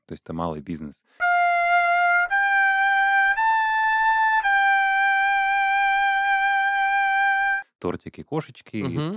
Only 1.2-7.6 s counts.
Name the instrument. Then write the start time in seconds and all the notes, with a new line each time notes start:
trumpet
1.20 F5
2.29 G5
3.36 A5
4.43 G5